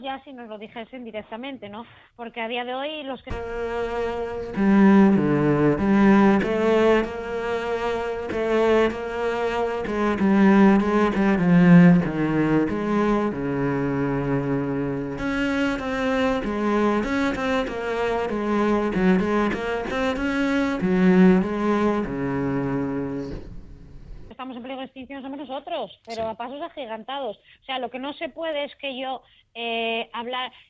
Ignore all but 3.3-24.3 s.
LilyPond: \new Staff \with { instrumentName = "cello" } { \time 4/4 \tempo 4 = 96 ais2 g4 d4 | g4 a4 ais2 | a4 ais4. gis8 g4 | gis8 g8 f4 dis4 gis4 |
cis2. cis'4 | c'4 gis4 cis'8 c'8 ais4 | gis4 fis8 gis8 ais8 c'8 cis'4 | fis4 gis4 cis2 | }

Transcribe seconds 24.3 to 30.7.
estamos en peligro de extinción somos nosotros, pero a pasos agigantados. O sea, lo que no se puede es que yo eh, hablar,